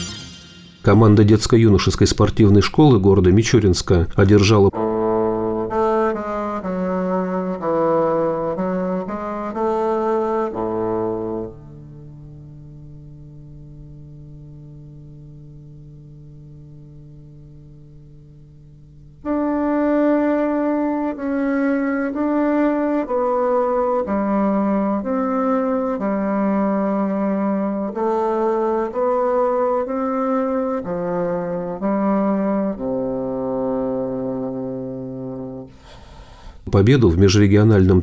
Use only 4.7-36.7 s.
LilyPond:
\new Staff \with { instrumentName = "bassoon" } { \time 4/4 \tempo 4 = 62 a,4 a8 gis8 fis4 e4 | fis8 gis8 a4 a,4 d4~ | d1~ | d2. d'4~ |
d'4 cis'4 d'4 b4 | g4 c'4 g2 | a4 b4 c'4 f4 | g4 c2. | }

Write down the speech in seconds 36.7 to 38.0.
победу в межрегиональном